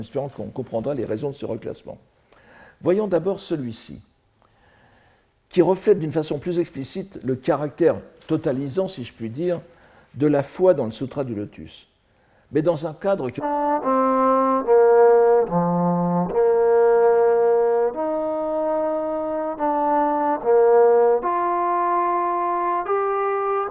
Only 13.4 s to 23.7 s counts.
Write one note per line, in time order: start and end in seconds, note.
13.40 13.81 D4
13.83 14.64 C4
14.64 15.47 A#3
15.47 16.29 F3
16.30 17.93 A#3
17.93 19.57 D#4
19.57 20.39 D4
20.43 21.22 A#3
21.22 22.85 F4
22.85 23.67 G4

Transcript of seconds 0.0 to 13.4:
espérant qu'on comprendra les raisons de ce reclassement. Voyons d'abord celui-ci, qui reflète d'une façon plus explicite le caractère totalisant, si je puis dire, de la foi dans le Sutra du Lotus, mais dans un cadre que